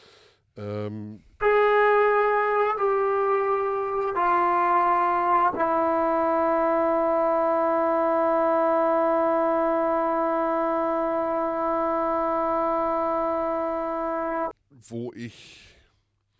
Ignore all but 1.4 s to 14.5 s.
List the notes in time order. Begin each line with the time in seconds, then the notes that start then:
1.41 G#4
2.77 G4
4.15 F4
5.55 E4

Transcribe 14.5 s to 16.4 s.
wo ich